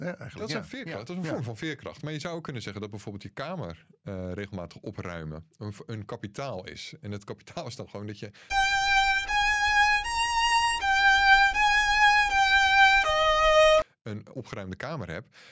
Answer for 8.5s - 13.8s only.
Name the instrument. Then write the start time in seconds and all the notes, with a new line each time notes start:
violin
8.50 G5
9.28 G#5
10.04 A#5
10.81 G5
11.54 G#5
12.29 G5
13.04 D#5